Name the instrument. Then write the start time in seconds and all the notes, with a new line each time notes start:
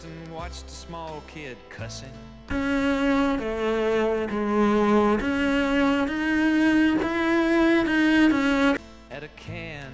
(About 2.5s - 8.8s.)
cello
2.50 C#4
3.38 A3
4.30 G#3
5.20 C#4
6.07 D#4
7.02 E4
7.85 D#4
8.30 C#4